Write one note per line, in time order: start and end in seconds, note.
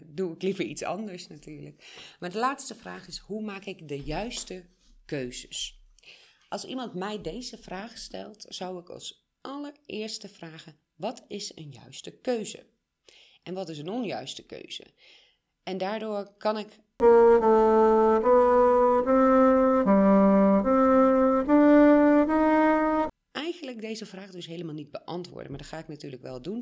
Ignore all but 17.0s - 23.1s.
17.00 17.39 A#3
17.39 18.21 A3
18.22 19.03 B3
19.05 19.85 C4
19.85 20.63 G3
20.63 21.44 C4
21.47 22.27 D4
22.27 23.08 D#4